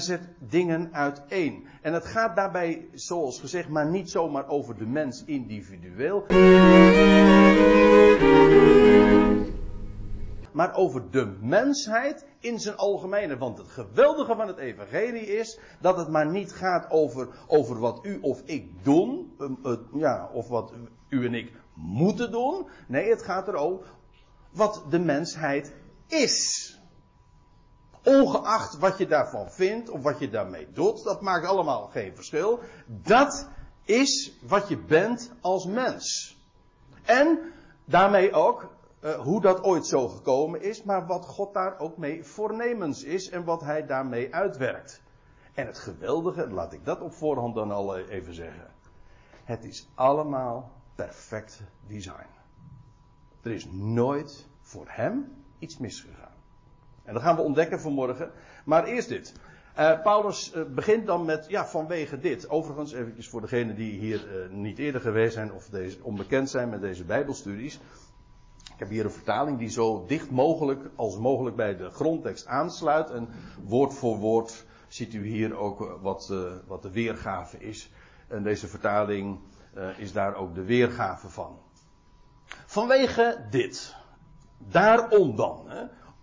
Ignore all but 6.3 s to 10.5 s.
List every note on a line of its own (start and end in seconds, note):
6.30 6.92 F#3
6.30 6.62 F#4
6.30 7.88 A#4
6.30 6.94 C#5
6.62 6.93 E4
6.93 7.53 G3
6.93 8.18 D#4
6.93 7.25 D#5
7.25 7.55 C#5
7.53 8.16 G#3
7.53 8.17 B4
7.89 8.20 G#4
8.18 8.79 D#3
8.18 8.50 C#4
8.18 8.82 G4
8.18 8.50 A#4
8.50 9.45 B3
8.50 9.43 G#4
8.79 9.42 G#2
8.79 9.44 D#4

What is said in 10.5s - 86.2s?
maar over de mensheid in zijn algemene. Want het geweldige van het evangelie is dat het maar niet gaat over, over wat u of ik doen, uh, ja, of wat u en ik moeten doen. Nee, het gaat er wat de mensheid is. Ongeacht wat je daarvan vindt of wat je daarmee doet, dat maakt allemaal geen verschil. Dat is wat je bent als mens. En daarmee ook uh, hoe dat ooit zo gekomen is, maar wat God daar ook mee voornemens is en wat hij daarmee uitwerkt. En het geweldige, laat ik dat op voorhand dan al even zeggen. Het is allemaal perfect design. Er is nooit voor hem iets misgegaan. En dat gaan we ontdekken vanmorgen. Maar eerst dit. Uh, Paulus uh, begint dan met, ja, vanwege dit. Overigens, eventjes voor degenen die hier uh, niet eerder geweest zijn of deze, onbekend zijn met deze Bijbelstudies. Ik heb hier een vertaling die zo dicht mogelijk als mogelijk bij de grondtekst aansluit. En woord voor woord ziet u hier ook wat, wat de weergave is. En deze vertaling is daar ook de weergave van. Vanwege dit. Daarom dan. Hè,